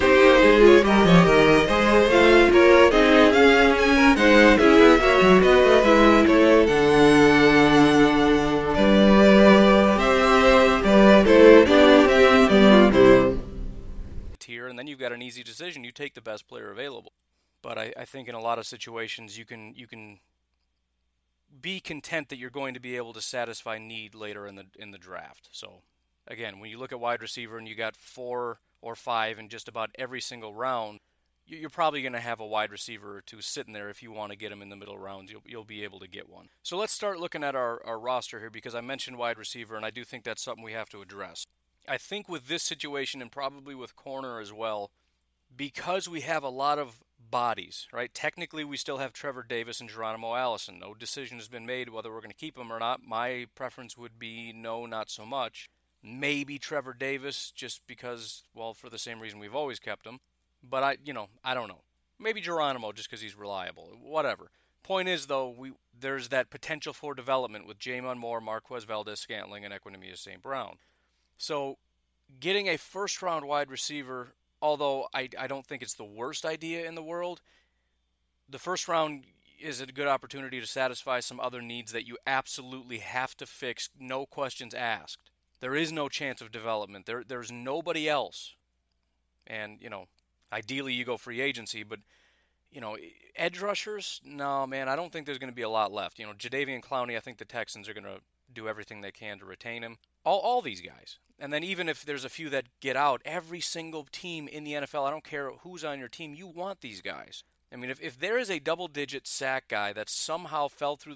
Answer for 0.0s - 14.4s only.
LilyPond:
<<
  \new Staff \with { instrumentName = "violin" } { \time 4/4 \tempo 4 = 144 c''4. cis''8 dis''2~ | dis''4 f''4 cis''4 dis''4 | f''4 gis''4 fis''4 e''4~ | e''4 dis''4 e''4 cis''4 |
fis''1~ | fis''4 d''2. | e''2 d''4 c''4 | d''4 e''4 d''4 c''4 | }
  \new Staff \with { instrumentName = "violin" } { \time 4/4 g'4 gis'4 ais'8 cis''8 ais'4 | c''2 ais'4 gis'4~ | gis'4. ais'8 c''4 gis'4 | cis''4 b'2 a'4~ |
a'1~ | a'4 b'2. | c''2 b'4 a'4 | g'2~ g'8 f'8 e'4 | }
  \new Staff \with { instrumentName = "viola" } { \time 4/4 dis'4. f'8 g'2 | gis'4 f'2 dis'4 | cis'2 dis'4 e'4 | fis'2 e'2 |
d'1~ | d'2 g'2~ | g'2. e'4 | d'4 c'4 b4 g4 | }
  \new Staff \with { instrumentName = "cello" } { \time 4/4 c'8 ais8 gis4 g8 f8 dis4 | gis4 a4 ais4 c'4 | cis'2 gis4 cis'8 b8 | ais8 fis8 b8 a8 gis4 a4 |
d1~ | d4 g2. | c'2 g4 a4 | b4 c'4 g4 c4 | }
>>